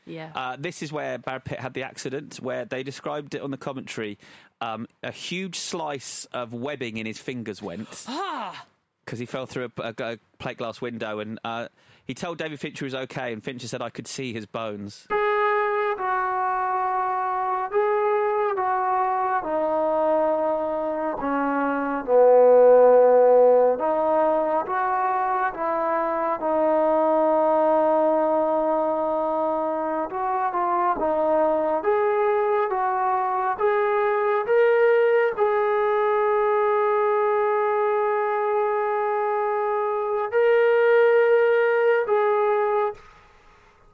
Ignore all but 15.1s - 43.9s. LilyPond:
\new Staff \with { instrumentName = "trombone" } { \time 4/4 \tempo 4 = 69 gis'4 fis'2 gis'4 | fis'4 dis'2 cis'4 | b2 dis'4 fis'4 | e'4 dis'2.~ |
dis'4~ dis'16 fis'8 f'8 dis'4 gis'8.~ | gis'16 fis'4 gis'4 ais'4 gis'8.~ | gis'1~ | gis'4 ais'2 gis'4 | }